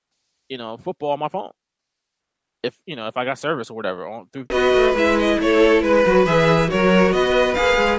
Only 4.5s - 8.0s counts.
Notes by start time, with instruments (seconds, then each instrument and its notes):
4.50 cello B3, viola F#4, violin B4 D#5
4.74 cello A3
4.94 cello G#3, viola E4, violin E5
5.19 violin D#5
5.39 cello A3, violin A4 C#5
5.81 cello G#3, violin B4
6.05 cello F#3, viola F#4
6.26 cello E3, viola G#4, violin E5
6.67 viola F#4, violin A#4 C#5
6.73 cello F#3
7.12 cello B3, violin B4 D#5
7.54 cello A#3, viola G#4, violin F5
7.76 cello G#3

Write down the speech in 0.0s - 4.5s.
you know, football on my phone. If you know, if I got service or whatever, on, through